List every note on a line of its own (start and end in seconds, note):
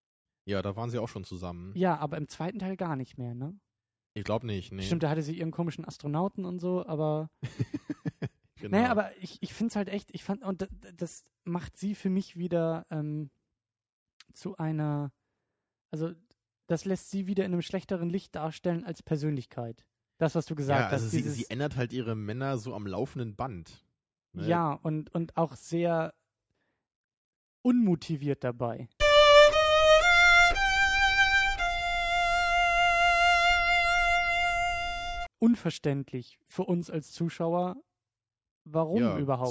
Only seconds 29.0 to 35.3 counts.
29.00 29.50 D5
29.52 30.01 D#5
30.01 30.52 F5
30.55 31.57 G5
31.58 35.27 F5